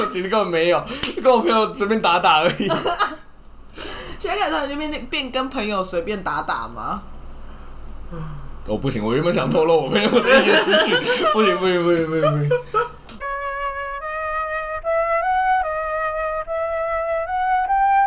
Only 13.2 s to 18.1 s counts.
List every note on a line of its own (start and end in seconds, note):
13.20 14.00 C#5
14.00 14.81 D#5
14.83 15.22 E5
15.22 15.62 F#5
15.63 16.44 D#5
16.46 17.26 E5
17.26 17.66 F#5
17.67 18.06 G5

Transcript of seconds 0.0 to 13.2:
其实根本没有，跟我朋友随便打打而已。现在开始就变变跟朋友随便打打吗？哦，不行，我原本想透露我朋友的一些资讯，不行不行不行不行不行。